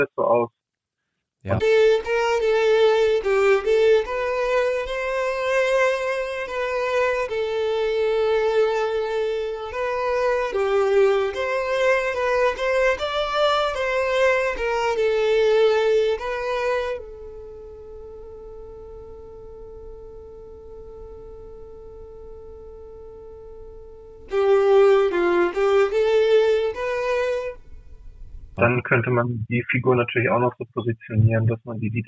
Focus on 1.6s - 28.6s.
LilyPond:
\new Staff \with { instrumentName = "violin" } { \time 4/4 \tempo 4 = 74 a'8 ais'8 a'4 g'8 a'8 b'4 | c''2 b'4 a'4~ | a'2 b'4 g'4 | c''4 b'8 c''8 d''4 c''4 |
ais'8 a'4. b'4 a'4~ | a'1~ | a'1 | g'4 f'8 g'8 a'4 b'4 | }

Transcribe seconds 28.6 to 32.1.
dann könnte man die Figur natürlich auch noch so positionieren, dass man die sieht.